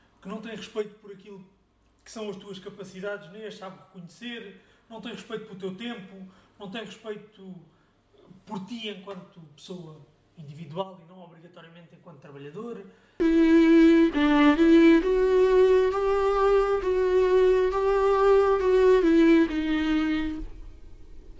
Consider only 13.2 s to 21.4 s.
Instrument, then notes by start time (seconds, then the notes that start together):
viola
13.20 E4
14.14 D4
14.56 E4
15.02 F#4
15.91 G4
16.82 F#4
17.71 G4
18.60 F#4
19.02 E4
19.49 D#4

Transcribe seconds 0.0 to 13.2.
que não tem respeito por aquilo que são as tuas capacidades, nem as sabe reconhecer, não tem respeito pelo teu tempo, não tem respeito por ti enquanto pessoa individual e não obrigatoriamente enquanto trabalhador.